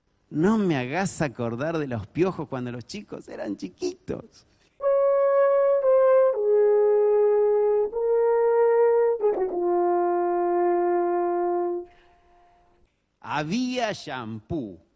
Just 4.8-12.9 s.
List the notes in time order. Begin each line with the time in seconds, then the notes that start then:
4.80 C#5
5.82 C5
6.33 G#4
7.92 A#4
9.20 G#4
9.36 F#4
9.51 F4